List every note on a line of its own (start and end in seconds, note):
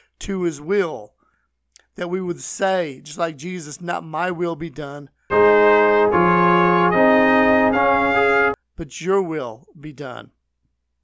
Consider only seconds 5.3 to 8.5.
5.30 6.11 G#3
5.30 6.12 D#4
5.30 8.54 G#4
5.30 6.10 C5
6.11 6.93 F3
6.11 6.93 F4
6.11 6.90 C#5
6.90 7.72 C4
6.90 7.74 D#4
6.90 7.71 D#5
7.72 8.53 C#4
7.72 8.14 C#4
7.72 8.53 F5
8.14 8.54 G#4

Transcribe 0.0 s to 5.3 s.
to his will. That we would say, just like Jesus, not my will be done,